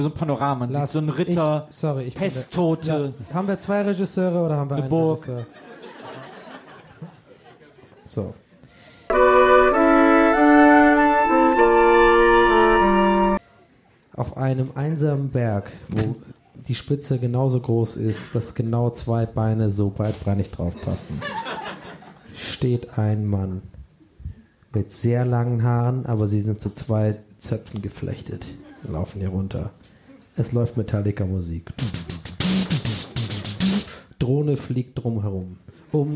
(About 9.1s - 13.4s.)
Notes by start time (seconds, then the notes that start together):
9.10 B3 F#4 B4 D5
9.70 C#4 E4 A4 E5
10.33 D4 F#5
10.95 A5
11.24 C4 E4
11.53 A#3 F4 D5
12.19 A#5
12.48 A3
12.80 G3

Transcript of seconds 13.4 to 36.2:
Auf einem einsamen Berg, wo die Spitze genauso groß ist, dass genau zwei Beine so breitbeinig drauf passen, steht ein Mann mit sehr langen Haaren, aber sie sind zu zwei Zöpfen geflechtet laufen hier runter. Es läuft Metallica-Musik. Drohne fliegt drumherum, um